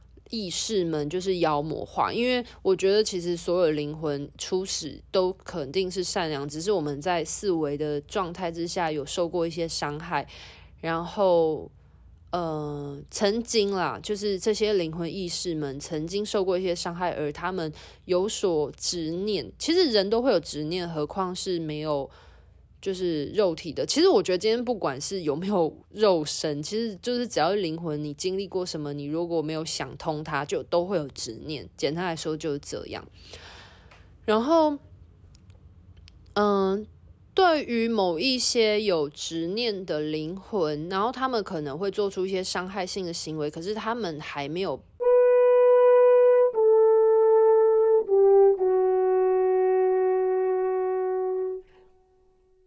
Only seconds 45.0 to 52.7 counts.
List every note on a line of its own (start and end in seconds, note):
45.00 46.53 B4
46.53 48.06 A4
48.06 48.57 G4
48.57 51.62 F#4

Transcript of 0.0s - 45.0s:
意识们就是妖魔化，因为我觉得其实所有灵魂初始都肯定是善良，只是我们在四维的状态之下有受过一些伤害，然后呃，曾经啦，就是这些灵魂意识们曾经受过一些伤害，而他们有所执念。其实人都会有执念，何况是没有。就是肉体的，其实我觉得今天不管是有没有肉身， 其实就是只要是灵魂，你经历过什么，你如果没有想通它，就都会有执念。简单来说就是这样。然后，嗯，对于某一些有执念的灵魂，然后他们可能会做出一些伤害性的行为，可是他们还没有，